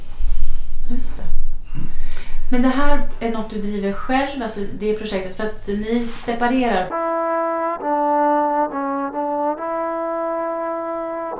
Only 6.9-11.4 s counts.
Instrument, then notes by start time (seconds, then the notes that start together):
trombone
6.90 E4
7.80 D4
8.72 C#4
9.12 D4
9.57 E4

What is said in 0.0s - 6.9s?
Just det. Men det här är något du driver själv, alltså det projektet, för att ni separerar